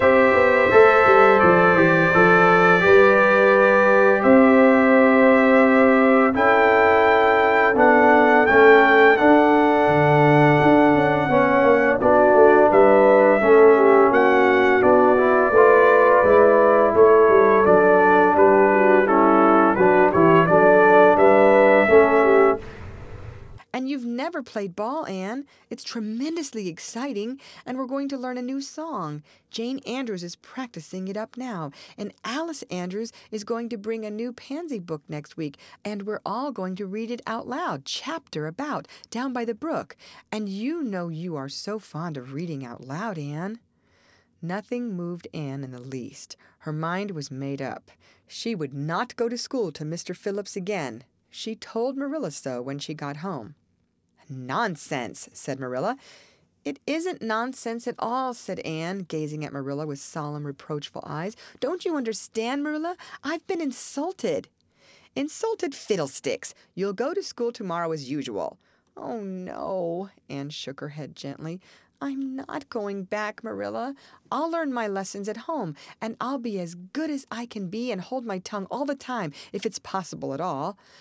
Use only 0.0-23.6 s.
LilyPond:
<<
  \new Staff \with { instrumentName = "trumpet" } { \time 4/4 \tempo 4 = 85 e''2 d''2~ | d''2 e''2~ | e''4 g''2 fis''4 | g''4 fis''2.~ |
fis''4 d''4 e''2 | fis''4 d''2. | cis''4 d''4 b'4 a'4 | b'8 cis''8 d''4 e''2 | }
  \new Staff \with { instrumentName = "horn" } { \time 4/4 c''1 | b'2 c''2~ | c''4 a'2.~ | a'1 |
cis''4 fis'4 b'4 a'8 g'8 | fis'2 b'2 | a'2 g'8 fis'8 e'4 | fis'8 g'8 a'4 b'4 a'8 g'8 | }
  \new Staff \with { instrumentName = "trombone" } { \time 4/4 g'4 a'4. g'8 a'4 | g'1~ | g'4 e'2 d'4 | cis'4 d'2. |
cis'4 d'2 cis'4~ | cis'4 d'8 e'8 f'4 e'4~ | e'4 d'2 cis'4 | d'8 e'8 d'2 cis'4 | }
  \new Staff \with { instrumentName = "tuba" } { \time 4/4 c'8 b8 a8 g8 f8 e8 f4 | g2 c'2~ | c'4 cis'2 b4 | a4 d'4 d4 d'8 cis'8 |
b8 ais8 b8 a8 g4 a4 | ais4 b4 a4 gis4 | a8 g8 fis4 g2 | fis8 e8 fis4 g4 a4 | }
>>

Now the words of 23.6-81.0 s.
And you've never played ball, Anne. It's tremendously exciting, and we're going to learn a new song. Jane Andrews is practicing it up now, and Alice Andrews is going to bring a new pansy book next week, and we're all going to read it out loud, chapter about, down by the brook. And you know you are so fond of reading out loud, Anne. Nothing moved Anne in the least. Her mind was made up. She would not go to school to Mr. Phillips again. She told Marilla so when she got home. Nonsense, said Marilla. It isn't nonsense at all, said Anne, gazing at Marilla with solemn, reproachful eyes. Don't you understand, Marilla? I've been insulted. Insulted fiddlesticks. You'll go to school tomorrow as usual. Oh, no, Anne shook her head gently. I'm not going back, Marilla. I'll learn my lessons at home, and I'll be as good as I can be and hold my tongue all the time, if it's possible at all.